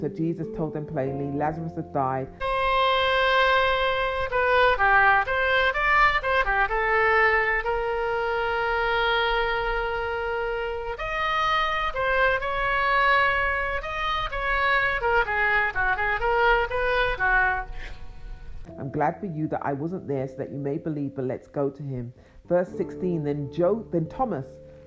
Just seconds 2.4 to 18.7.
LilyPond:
\new Staff \with { instrumentName = "oboe" } { \time 4/4 \tempo 4 = 126 c''1 | b'4 g'4 c''4 d''4 | c''8 g'8 a'2 ais'4~ | ais'1~ |
ais'2 dis''2 | c''4 cis''2. | dis''4 cis''4. ais'8 gis'4 | fis'8 gis'8 ais'4 b'4 fis'4 | }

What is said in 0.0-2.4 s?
So Jesus told them plainly, Lazarus has died.